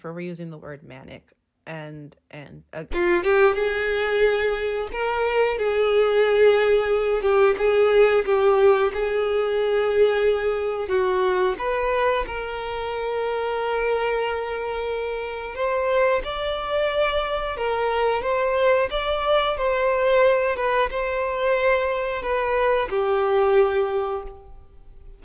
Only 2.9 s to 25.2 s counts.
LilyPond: \new Staff \with { instrumentName = "violin" } { \time 4/4 \tempo 4 = 90 f'8 g'8 gis'2 ais'4 | gis'2~ gis'8 g'8 gis'4 | g'4 gis'2. | fis'4 b'4 ais'2~ |
ais'2. c''4 | d''2 ais'4 c''4 | d''4 c''4. b'8 c''4~ | c''4 b'4 g'2 | }